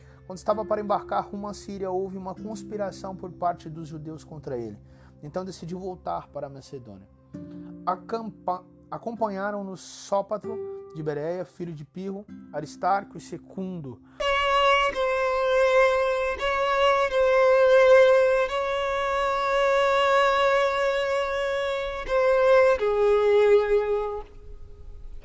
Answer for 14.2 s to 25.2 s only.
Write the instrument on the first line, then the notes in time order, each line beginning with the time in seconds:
violin
14.20 C#5
14.94 C5
16.39 C#5
17.10 C5
18.48 C#5
22.07 C5
22.78 G#4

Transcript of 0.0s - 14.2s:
Quando estava para embarcar rumo à Síria, houve uma conspiração por parte dos judeus contra ele. Então decidiu voltar para a Macedônia. Acompanharam-no Sópatro, de Bereia, filho de Pirro, Aristarco e Secundo,